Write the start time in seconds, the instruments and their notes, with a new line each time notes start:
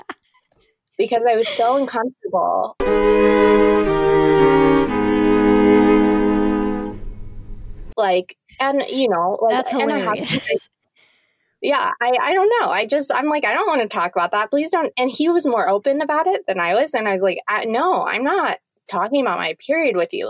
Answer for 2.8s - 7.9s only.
2.80 cello G#3, viola D#4, violin G#4 B4
3.85 cello D#3, violin G4 A#4
4.37 viola C#4
4.86 cello G#2, viola B3, violin D#4 G#4